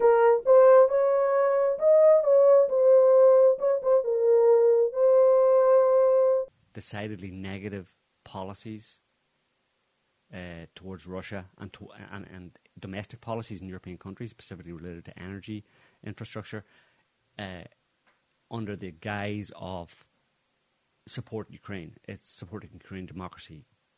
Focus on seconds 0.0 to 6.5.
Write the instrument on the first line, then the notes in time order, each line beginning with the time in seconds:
horn
0.00 A#4
0.45 C5
0.88 C#5
1.78 D#5
2.23 C#5
2.68 C5
3.58 C#5
3.82 C5
4.04 A#4
4.92 C5